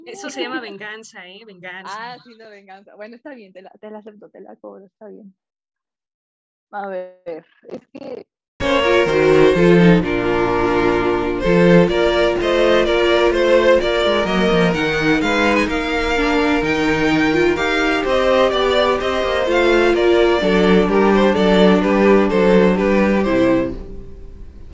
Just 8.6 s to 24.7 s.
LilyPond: <<
  \new Staff \with { instrumentName = "violin" } { \time 4/4 \tempo 4 = 127 cis''4 c''2 ais'4~ | ais'2 c''4 d''4 | dis''4 d''4 c''4 d''4 | dis''4 fis''4 f''8. gis''16 f''4~ |
f''4 g''2 f''4 | dis''4 d''4 dis''4 f''4 | d''2 ais'8 c''8 d''4 | b'4 c''4 b'4 c''4 | }
  \new Staff \with { instrumentName = "violin" } { \time 4/4 c''8 ais'4. a'4 f'4~ | f'2 a'4 ais'4 | c''4 ais'4 c''4 ais'4~ | ais'2 b'4 ais'4~ |
ais'1 | c''4 d''4 c''2 | ais'4 a'4 g'4 a'4 | g'4 a'4 g'2 | }
  \new Staff \with { instrumentName = "viola" } { \time 4/4 cis'8 f'8 fis'4 f'8 dis'8 d'4~ | d'2 f'2~ | f'1 | ais4 dis'2. |
d'4 dis'4. f'8 g'4~ | g'2. f'4~ | f'4 d'2.~ | d'2. e'4 | }
  \new Staff \with { instrumentName = "cello" } { \time 4/4 ais4 dis4 f4 ais,4~ | ais,2 f4 ais4 | a4 ais4 a4 ais8 gis8 | fis8 f8 dis4 gis4 ais4~ |
ais4 dis2 dis'4 | c'4 b4 c'8 ais8 a4 | ais4 fis4 g4 fis4 | g4 fis4 g4 c4 | }
>>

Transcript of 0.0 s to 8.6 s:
eso se llama venganza, ¿eh? Venganza. Ah, sí, la venganza. Bueno, está bien, te la, te la acepto, te la cobro, está bien. A ver, es que